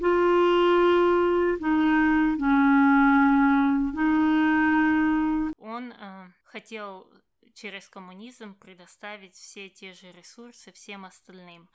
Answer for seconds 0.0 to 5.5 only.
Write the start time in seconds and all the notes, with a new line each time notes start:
0.00 F4
1.59 D#4
2.37 C#4
3.93 D#4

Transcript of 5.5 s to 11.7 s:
Он э, хотел через коммунизм предоставить все те же ресурсы всем остальным.